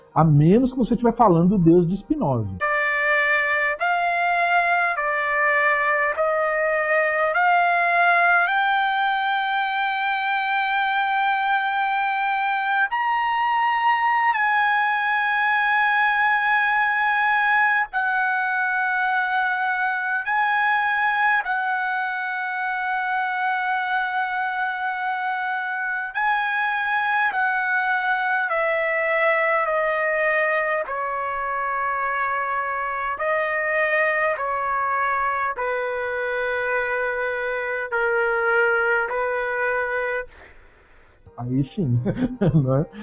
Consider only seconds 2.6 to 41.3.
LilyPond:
\new Staff \with { instrumentName = "trumpet" } { \time 4/4 \tempo 4 = 51 d''4 f''4 d''4 dis''4 | f''4 g''2.~ | g''8. ais''4~ ais''16 gis''2~ | gis''4 fis''2 gis''4 |
fis''1 | gis''4 fis''4 e''4 dis''4 | cis''2 dis''4 cis''4 | b'2 ais'4 b'4 | }